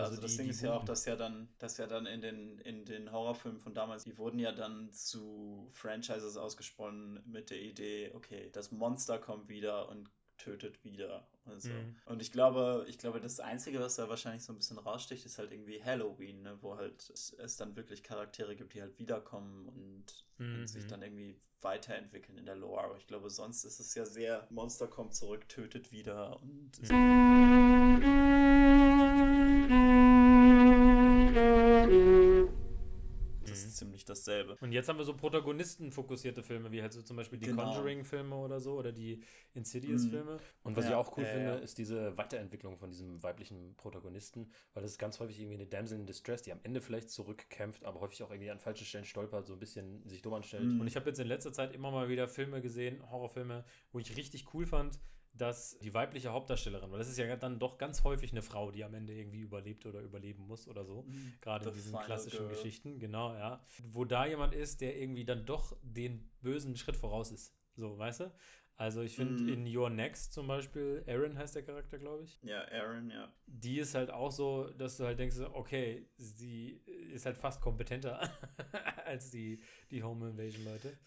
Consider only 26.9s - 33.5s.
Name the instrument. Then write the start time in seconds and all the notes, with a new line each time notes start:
viola
26.90 B3
28.02 C#4
29.68 B3
31.34 A#3
31.88 F#3